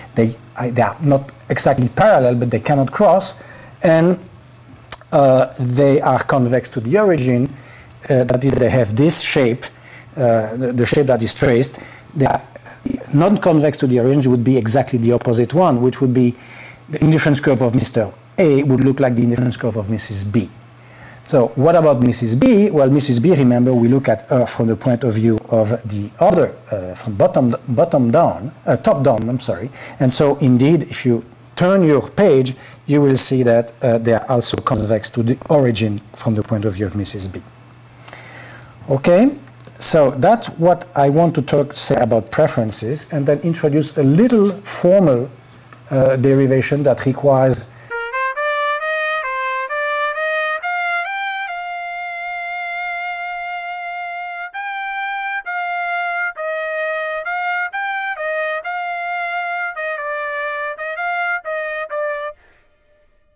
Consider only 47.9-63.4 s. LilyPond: \new Staff \with { instrumentName = "trumpet" } { \time 4/4 \tempo 4 = 133 ais'8 c''8 d''4 dis''4 c''4 | d''4 dis''4 f''4 g''4 | f''1~ | f''2~ f''8. g''4~ g''16~ |
g''8. f''2 dis''4~ dis''16~ | dis''8. f''4 g''4 dis''4 f''16~ | f''2~ f''16 dis''8 d''4~ d''16~ | d''8 dis''8 f''4 dis''4 d''4 | }